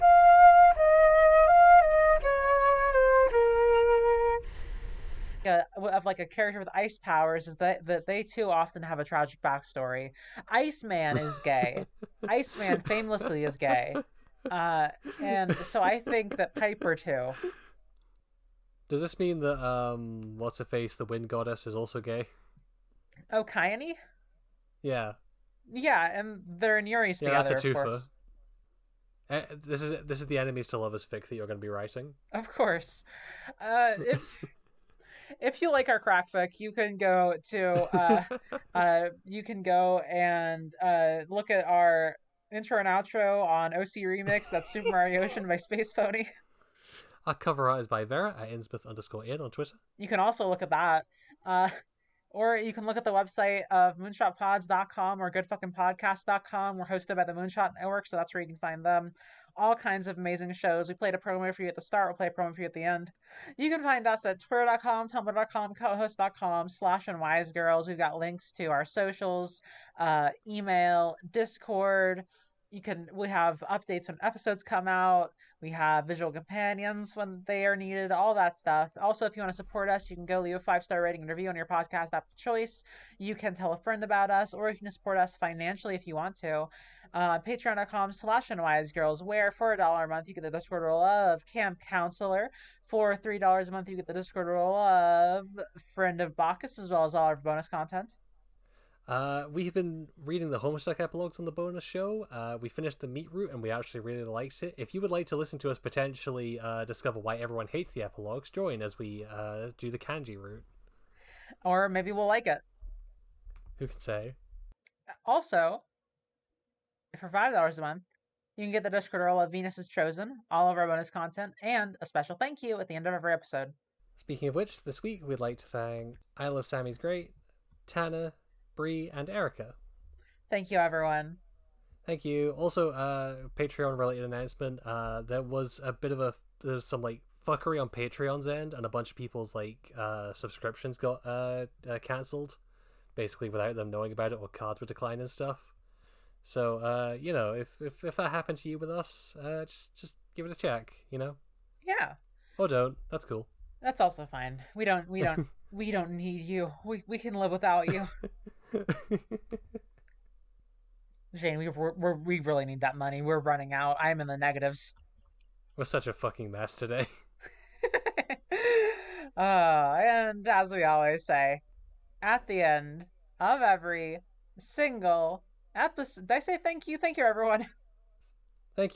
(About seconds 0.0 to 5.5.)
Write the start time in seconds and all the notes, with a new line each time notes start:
0.00 F5
0.75 D#5
1.47 F5
1.81 D#5
2.22 C#5
2.92 C5
3.31 A#4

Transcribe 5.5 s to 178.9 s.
a of like a character with ice powers is that that they too often have a tragic backstory. Iceman is gay. Iceman famously is gay. Uh, and so I think that Piper too. Does this mean that um what's her face, the wind goddess, is also gay? Oh, Khione? Yeah. Yeah, and they're in Yuri's Yeah, that's together, a of twofer. course. Uh, this is this is the enemies to lovers fic that you're going to be writing. Of course. Uh, if if you like our crack fic, you can go to uh, uh, you can go and uh, look at our intro and outro on OC Remix. That's Super Mariocean by spacepony. Our cover art is by Vera at Innsmouth underscore in on Twitter. You can also look at that. Or you can look at the website of moonshotpods.com or goodfuckingpodcast.com. We're hosted by the Moonshot Network, so that's where you can find them. All kinds of amazing shows. We played a promo for you at the start, we'll play a promo for you at the end. You can find us at twitter.com, tumblr.com, cohost.com, slash unwise girls. We've got links to our socials, uh, email, Discord, you can we have updates when episodes come out. We have visual companions when they are needed all that stuff. Also if you want to support us you can go leave a five star rating and review on your podcast app of choice. You can tell a friend about us or you can support us financially if you want to. Uh, patreon.com slash wise girls where for a dollar a month you get the discord role of camp counselor. For three dollars a month you get the discord role of friend of bacchus as well as all our bonus content uh, we have been reading the Homestuck epilogues on the bonus show. Uh, we finished the meat route and we actually really liked it. If you would like to listen to us potentially uh, discover why everyone hates the epilogues, join as we uh, do the Candy route. Or maybe we'll like it. Who can say? Also, for five dollars a month, you can get the Discord role of Venus is Chosen, all of our bonus content, and a special thank you at the end of every episode. Speaking of which, this week we'd like to thank I Love Sammy's Great, Tana, Bree, and Erica. Thank you, everyone. Thank you. Also, uh, Patreon related announcement. Uh, there was a bit of a there's some like fuckery on Patreon's end, and a bunch of people's like uh, subscriptions got uh, uh cancelled, basically without them knowing about it, or cards were declined and stuff. So, uh, you know, if, if if that happened to you with us, uh, just just give it a check. You know. Yeah. Or don't. That's cool. That's also fine. We don't. We don't. we don't need you. We we can live without you. Jane, we we're, we really need that money. We're running out. I'm in the negatives. We're such a fucking mess today. uh, and as we always say, at the end of every single episode, did I say thank you? Thank you, everyone. Thank